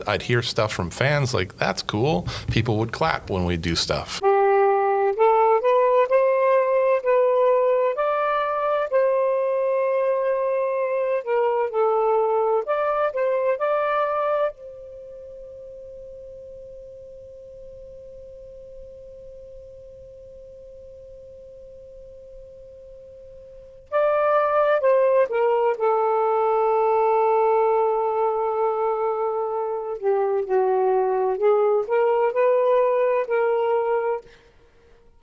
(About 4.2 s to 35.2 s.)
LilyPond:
\new Staff \with { instrumentName = "saxophone" } { \time 4/4 \tempo 4 = 64 g'4 a'8 b'8 c''4 b'4 | d''4 c''2~ c''8 ais'8 | a'4 d''8 c''8 d''4 c''4~ | c''1~ |
c''1~ | c''4 d''4 c''8 ais'8 a'4~ | a'2.~ a'8 g'8 | fis'4 gis'8 ais'8 b'4 ais'4 | }